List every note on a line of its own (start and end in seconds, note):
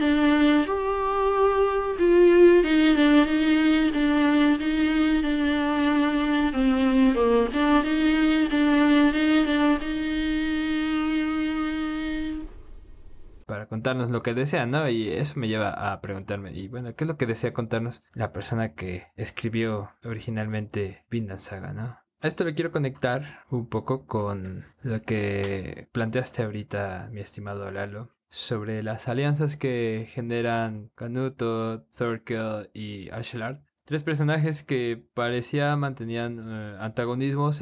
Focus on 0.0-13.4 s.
0.00 0.65 D4
0.66 1.97 G4
1.99 2.64 F4
2.64 2.95 D#4
2.95 3.25 D4
3.25 3.90 D#4
3.93 4.58 D4
4.59 5.23 D#4
5.23 6.52 D4
6.52 7.14 C4
7.14 7.47 A#3
7.53 7.83 D4
7.83 8.49 D#4
8.50 9.13 D4
9.13 9.45 D#4
9.45 9.78 D4
9.80 12.41 D#4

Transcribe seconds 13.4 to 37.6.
para contarnos lo que desean, ¿no? Y eso me lleva a preguntarme, y bueno, ¿qué es lo que desea contarnos la persona que escribió originalmente Vinland Saga, ¿no? A esto lo quiero conectar un poco con lo que planteaste ahorita, mi estimado Lalo, sobre las alianzas que generan Canuto, Thorkel y Ashelard. Tres personajes que parecía mantenían eh, antagonismos